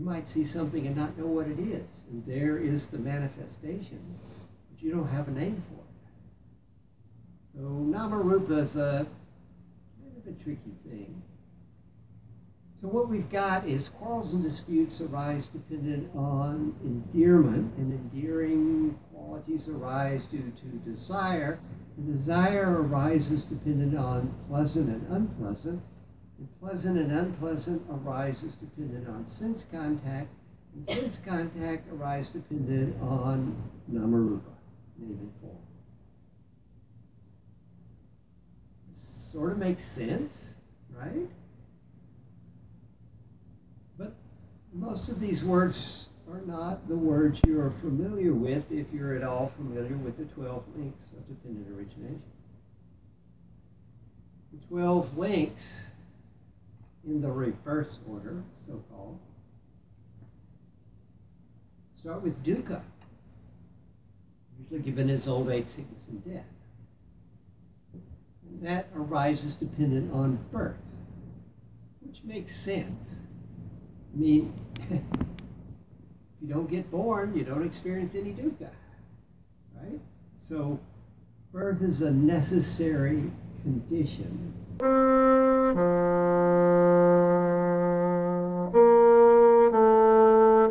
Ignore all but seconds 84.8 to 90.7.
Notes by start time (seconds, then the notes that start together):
84.80 C4
85.74 F3
88.73 A#3
89.70 A3